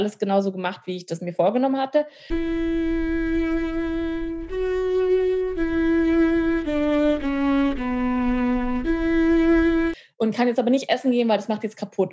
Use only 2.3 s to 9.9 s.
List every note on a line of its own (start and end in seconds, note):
2.30 4.48 E4
4.49 5.56 F#4
5.56 6.65 E4
6.65 7.20 D4
7.21 7.75 C#4
7.76 8.85 B3
8.85 9.94 E4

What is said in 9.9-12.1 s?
und kann jetzt aber nicht essen gehen, weil das macht jetzt kaputt.